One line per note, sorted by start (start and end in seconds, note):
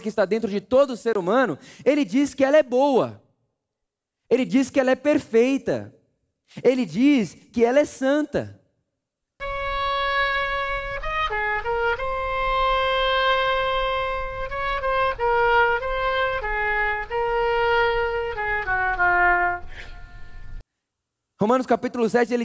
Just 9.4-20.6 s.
9.40 11.00 C#5
11.02 11.30 D#5
11.30 11.62 G#4
11.64 11.96 A#4
11.98 14.49 C5
14.49 14.81 C#5
14.81 15.13 C5
15.18 15.80 A#4
15.80 16.42 C5
16.42 17.05 G#4
17.10 18.35 A#4
18.35 18.66 G#4
18.66 18.97 F#4
18.97 19.60 F4